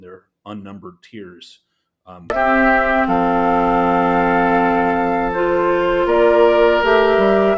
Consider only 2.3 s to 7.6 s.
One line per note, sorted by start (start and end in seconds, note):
2.30 3.06 C4
2.30 5.32 C4
2.30 3.08 G4
2.30 3.05 E5
3.06 6.06 F3
3.06 6.06 A4
3.06 5.31 F5
5.32 6.83 F4
5.32 6.07 C5
6.06 6.81 A#3
6.06 7.56 A#4
6.06 6.83 D5
6.82 7.17 A3
6.82 7.58 G4
6.82 7.58 E5
7.17 7.55 G3